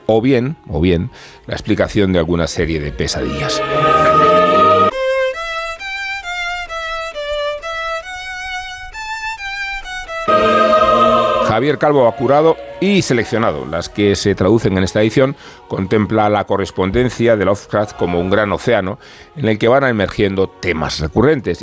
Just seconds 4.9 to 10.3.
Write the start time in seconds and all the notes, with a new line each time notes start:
4.91 C5
5.33 E5
5.79 G5
6.22 F5
6.68 E5
7.14 D5
7.62 E5
8.02 F#5
8.93 A5
9.37 G5
9.84 F#5
10.07 E5